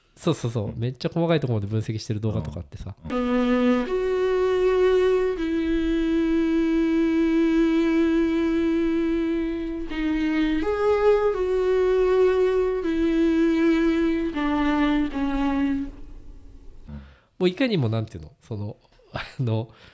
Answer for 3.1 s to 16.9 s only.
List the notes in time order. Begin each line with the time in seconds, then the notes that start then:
3.10 B3
3.86 F#4
5.37 E4
9.90 D#4
10.62 G#4
11.34 F#4
12.83 E4
14.34 D4
15.12 C#4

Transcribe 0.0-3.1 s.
そうそうそう、めっちゃ細かいところまで分析してる動画とかあってさ、うん。